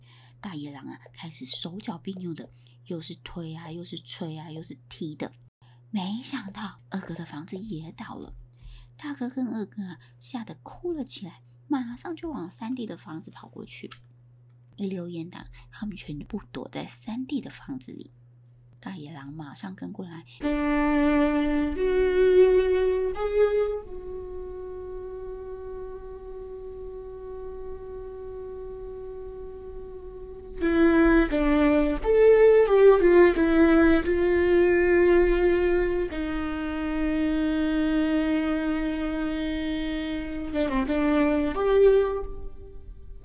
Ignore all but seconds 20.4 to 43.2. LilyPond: \new Staff \with { instrumentName = "viola" } { \time 4/4 \tempo 4 = 88 d'2 fis'2 | gis'4 fis'2.~ | fis'1~ | fis'2. e'4 |
d'4 a'4 g'8 f'8 e'4 | f'2. dis'4~ | dis'1~ | dis'4. d'16 c'16 d'4 g'4 | }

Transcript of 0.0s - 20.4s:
大野狼啊，开始手脚并用的，又是推啊，又是吹啊，又是踢的。没想到二哥的房子也倒了。大哥跟二哥啊，吓得哭了起来，马上就往三弟的房子跑过去。一溜烟的，他们全部躲在三弟的房子里。大野狼马上跟过来，